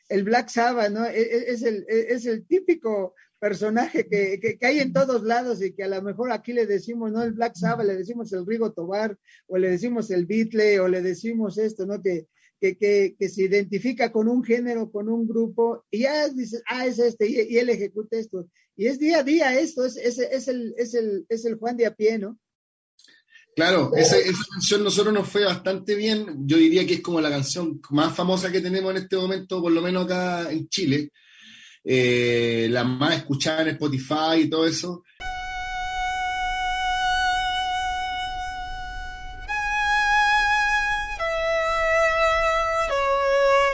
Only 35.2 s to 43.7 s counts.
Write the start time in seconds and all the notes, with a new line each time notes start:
35.20 F#5
39.47 G#5
41.19 E5
42.89 C#5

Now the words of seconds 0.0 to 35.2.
el Black Sabbath, ¿no? E, e, es el, e, es el típico personaje que, que, hay en todos lados y que a lo mejor aquí le decimos, no el Black Sabbath, le decimos el Rigo Tobar, o le decimos el Beatle, o le decimos esto, ¿no? Que, que, que, que, se identifica con un género, con un grupo, y ya dices, ah, es este, y, él ejecuta esto. Y es día a día esto, es, es, es, el, es, el, es el Juan de a pie, ¿no? Claro, esa, esa canción nosotros nos fue bastante bien. Yo diría que es como la canción más famosa que tenemos en este momento, por lo menos acá en Chile. Eh, la más escuchada en Spotify y todo eso.